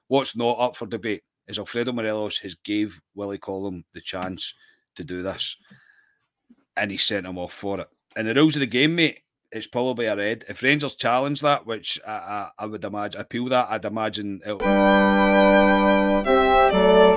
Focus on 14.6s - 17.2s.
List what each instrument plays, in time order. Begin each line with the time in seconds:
14.60 bassoon G3, horn D4, flute B4, violin G5
16.24 bassoon C4, horn C4, flute G4, violin E5
16.69 bassoon F#3, horn A3, flute A4, violin D5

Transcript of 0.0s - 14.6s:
What's not up for debate is Alfredo Morelos has gave Willie Collum the chance to do this, and he sent him off for it. And the rules of the game, mate, it's probably a red. If Rangers challenge that, which I, I, I would imagine, appeal that, I'd imagine it